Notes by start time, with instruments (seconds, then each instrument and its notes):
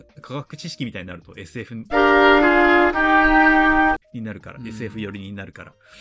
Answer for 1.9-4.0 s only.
1.90 bassoon D4, clarinet G4, oboe A#4, flute F5
2.41 clarinet F4, oboe G#4
2.92 clarinet D#4, bassoon D#4, oboe G4, flute G5